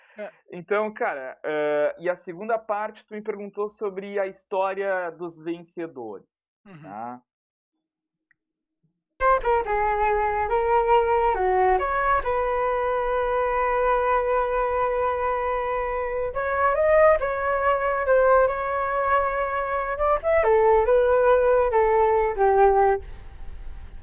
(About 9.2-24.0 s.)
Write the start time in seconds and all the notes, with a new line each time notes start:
9.20 C5
9.42 A#4
9.65 G#4
10.49 A#4
11.34 F#4
11.78 C#5
12.23 B4
16.34 C#5
16.75 D#5
17.20 C#5
18.06 C5
18.47 C#5
19.97 D5
20.22 E5
20.43 A4
20.85 B4
21.71 A4
22.36 G4